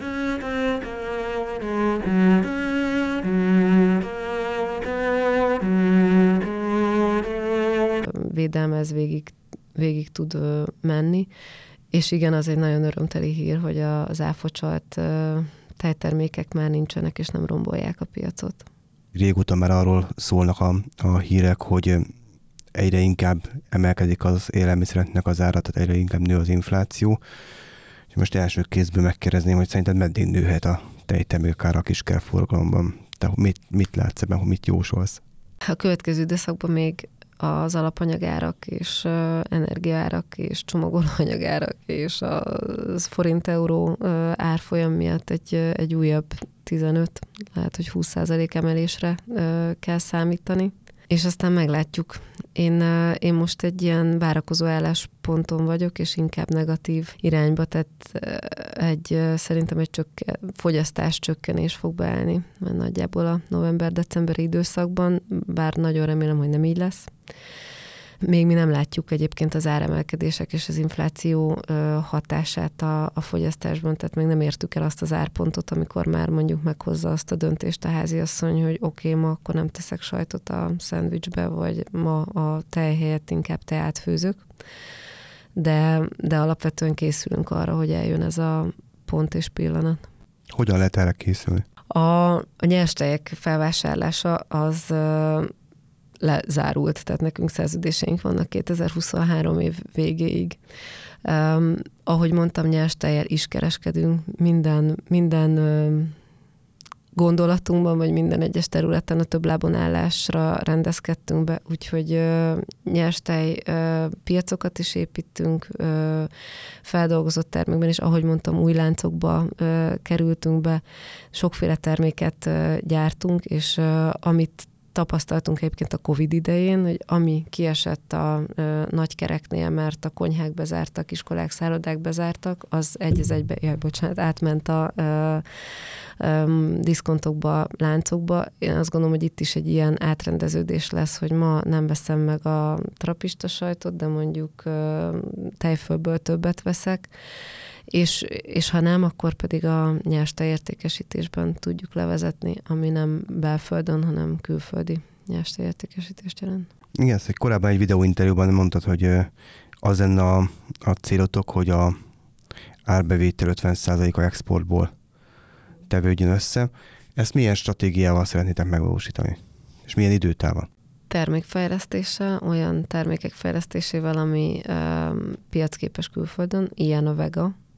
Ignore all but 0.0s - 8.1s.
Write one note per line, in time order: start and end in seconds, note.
0.00 0.40 C#4
0.41 0.81 C4
0.83 1.60 A#3
1.60 2.00 G#3
2.05 2.43 F#3
2.43 3.23 C#4
3.23 4.01 F#3
4.01 4.81 A#3
4.84 5.60 B3
5.60 6.40 F#3
6.44 7.23 G#3
7.23 8.03 A3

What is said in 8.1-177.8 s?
védelmez végig, végig tud menni, és igen, az egy nagyon örömteli hír, hogy az áfocsalt tejtermékek már nincsenek, és nem rombolják a piacot. Régóta már arról szólnak a, a hírek, hogy egyre inkább emelkedik az élelmiszereknek az ára, tehát egyre inkább nő az infláció. És most első kézből megkérdezném, hogy szerinted meddig nőhet a tejtermékek ára a kiskerforgalomban? Te mit, mit látsz ebben, hogy mit jósolsz? A következő időszakban még az alapanyagárak és energiaárak és csomagolóanyagárak és a forint-euró árfolyam miatt egy, egy újabb 15, lehet, hogy 20% emelésre kell számítani és aztán meglátjuk. Én, én most egy ilyen várakozó állásponton vagyok, és inkább negatív irányba, tehát egy, szerintem egy csökke, fogyasztás csökkenés fog beállni, mert nagyjából a november-decemberi időszakban, bár nagyon remélem, hogy nem így lesz. Még mi nem látjuk egyébként az áremelkedések és az infláció hatását a, a fogyasztásban, tehát még nem értük el azt az árpontot, amikor már mondjuk meghozza azt a döntést a háziasszony, hogy oké, okay, ma akkor nem teszek sajtot a szendvicsbe, vagy ma a tej helyett inkább teát főzök. De, de alapvetően készülünk arra, hogy eljön ez a pont és pillanat. Hogyan lehet erre készülni? A, a nyerstejek felvásárlása az lezárult, tehát nekünk szerződéseink vannak 2023 év végéig. Um, ahogy mondtam, nyerstejjel is kereskedünk, minden, minden um, gondolatunkban, vagy minden egyes területen a több lábon állásra rendezkedtünk be, úgyhogy uh, nyerstej uh, piacokat is építünk, uh, feldolgozott termékben, és ahogy mondtam, új láncokba uh, kerültünk be, sokféle terméket uh, gyártunk, és uh, amit tapasztaltunk egyébként a Covid idején, hogy ami kiesett a ö, nagykereknél, mert a konyhák bezártak, iskolák, szállodák bezártak, az egy az egybe, jaj, bocsánat, átment a ö, ö, diszkontokba, láncokba. Én azt gondolom, hogy itt is egy ilyen átrendeződés lesz, hogy ma nem veszem meg a trapista sajtot, de mondjuk ö, tejfölből többet veszek, és, és ha nem, akkor pedig a nyers értékesítésben tudjuk levezetni, ami nem belföldön, hanem külföldi nyers értékesítést jelent. Igen, ezt egy korábban egy videóinterjúban mondtad, hogy az lenne a, a célotok, hogy a árbevétel 50%-a exportból tevődjön össze. Ezt milyen stratégiával szeretnétek megvalósítani? És milyen időtávon? termékfejlesztése, olyan termékek fejlesztésével, ami um, piacképes külföldön, ilyen a Vega,